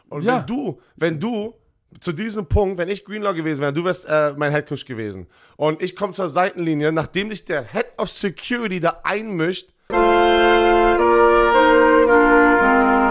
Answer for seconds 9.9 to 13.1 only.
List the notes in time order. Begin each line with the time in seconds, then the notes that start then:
9.90 A3 F4 C5 F5
10.96 A#3 A#4 D5
11.52 D#4 C5
12.06 D4 F4 A#4
12.58 G#3 C4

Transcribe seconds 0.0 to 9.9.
Und Ja. wenn du, wenn du zu diesem Punkt, wenn ich Greenlaw gewesen wäre, du wärst äh, mein Headcoach gewesen und ich komme zur Seitenlinie, nachdem sich der Head of Security da einmischt,